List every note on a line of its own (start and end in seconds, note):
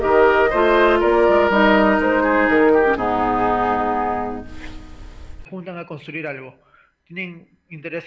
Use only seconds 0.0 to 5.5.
0.00 0.52 D#3
0.00 0.49 G4
0.00 0.49 A#4
0.00 0.98 D#5
0.49 1.02 A3
0.49 1.50 F4
0.49 0.99 C5
1.00 1.28 A#3
1.00 2.22 A#4
1.00 1.50 D5
1.28 1.49 G#3
1.49 1.98 G3
1.49 2.84 D#4
1.49 2.00 D#5
1.99 2.48 G#3
1.99 2.48 C5
2.22 2.72 G#4
2.48 2.96 D#3
2.48 2.97 A#4
2.73 2.97 G4
2.84 2.96 C#4
2.96 4.44 G#2
2.96 4.45 B3
2.96 4.44 D#4
2.96 4.44 G#4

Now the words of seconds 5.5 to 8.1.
juntan a construir algo, tienen interés